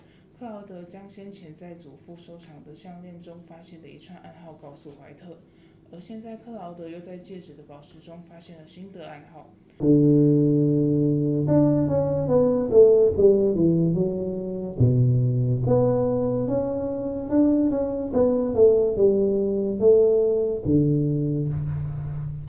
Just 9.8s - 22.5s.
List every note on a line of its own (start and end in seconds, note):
9.80 11.47 D3
11.47 11.87 D4
11.87 12.27 C#4
12.27 12.69 B3
12.70 13.12 A3
13.16 13.55 G3
13.55 13.94 E3
13.94 14.77 F#3
14.78 15.62 B2
15.66 16.47 B3
16.47 17.29 C#4
17.29 17.70 D4
17.70 18.12 C#4
18.13 18.55 B3
18.55 18.96 A3
18.96 19.79 G3
19.79 20.63 A3
20.65 21.48 D3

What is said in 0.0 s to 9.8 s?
克劳德将先前在祖父收藏的项链中发现的一串暗号告诉怀特，而现在克劳德又在戒指的宝石中发现了新的暗号，